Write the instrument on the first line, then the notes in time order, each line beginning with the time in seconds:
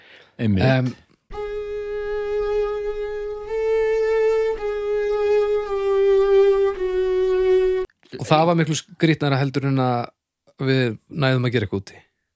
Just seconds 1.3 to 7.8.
viola
1.32 G#4
3.48 A4
4.58 G#4
5.66 G4
6.75 F#4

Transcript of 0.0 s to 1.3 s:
Um,